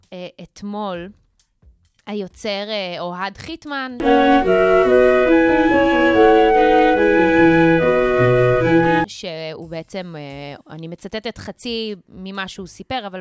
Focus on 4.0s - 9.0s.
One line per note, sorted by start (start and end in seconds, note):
4.00 4.44 A#3
4.00 4.41 C#4
4.00 4.44 C#5
4.00 4.45 F#5
4.41 4.84 F#3
4.41 5.25 F#4
4.41 4.86 A#4
4.41 4.87 E5
4.84 5.25 B3
4.84 5.70 B4
4.84 5.29 D#5
5.25 5.46 E4
5.25 6.54 E4
5.25 6.12 G#5
5.48 5.69 D#4
5.70 5.92 C#4
5.70 6.54 C#5
5.92 6.12 B3
6.12 6.95 A3
6.12 6.96 F#5
6.54 6.96 D#4
6.54 9.04 B4
6.95 7.16 G#3
6.95 7.80 E4
6.95 7.78 G#5
7.16 7.37 F#3
7.38 7.80 E3
7.78 8.18 B3
7.78 8.60 F#4
7.78 8.62 D#5
8.18 8.60 B2
8.60 9.04 E3
8.60 8.81 E4
8.60 9.04 G#5
8.85 9.04 D#4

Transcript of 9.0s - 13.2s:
שהוא בעצם, אה, אני מצטטת חצי ממה שהוא סיפר, אבל